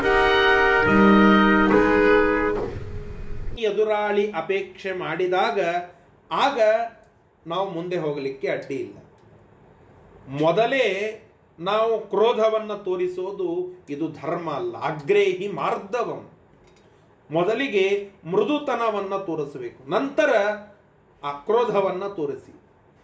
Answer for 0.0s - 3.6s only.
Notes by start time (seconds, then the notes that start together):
0.00 D#4 G4 A#4 F#5
0.85 G3 D#4 D#5
1.70 G#3 G#4 B4